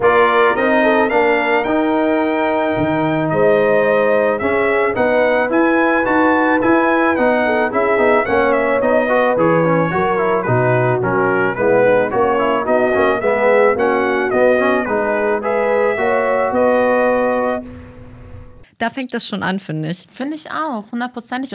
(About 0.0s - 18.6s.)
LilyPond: <<
  \new Staff \with { instrumentName = "trumpet" } { \time 4/4 \tempo 4 = 109 d''4 dis''4 f''4 g''4~ | g''2 dis''2 | e''4 fis''4 gis''4 a''4 | gis''4 fis''4 e''4 fis''8 e''8 |
dis''4 cis''2 b'4 | ais'4 b'4 cis''4 dis''4 | e''4 fis''4 dis''4 b'4 | e''2 dis''2 | }
  \new Staff \with { instrumentName = "horn" } { \time 4/4 ais'4. a'8 ais'2~ | ais'2 c''2 | gis'4 b'2.~ | b'4. a'8 gis'4 cis''4~ |
cis''8 b'4. ais'4 fis'4~ | fis'4 e'8 dis'8 cis'4 fis'4 | gis'4 fis'2 gis'4 | b'4 cis''4 b'2 | }
  \new Staff \with { instrumentName = "trombone" } { \time 4/4 f'4 dis'4 d'4 dis'4~ | dis'1 | cis'4 dis'4 e'4 fis'4 | e'4 dis'4 e'8 dis'8 cis'4 |
dis'8 fis'8 gis'8 cis'8 fis'8 e'8 dis'4 | cis'4 b4 fis'8 e'8 dis'8 cis'8 | b4 cis'4 b8 cis'8 dis'4 | gis'4 fis'2. | }
  \new Staff \with { instrumentName = "tuba" } { \time 4/4 ais4 c'4 ais4 dis'4~ | dis'4 dis4 gis2 | cis'4 b4 e'4 dis'4 | e'4 b4 cis'8 b8 ais4 |
b4 e4 fis4 b,4 | fis4 gis4 ais4 b8 ais8 | gis4 ais4 b4 gis4~ | gis4 ais4 b2 | }
>>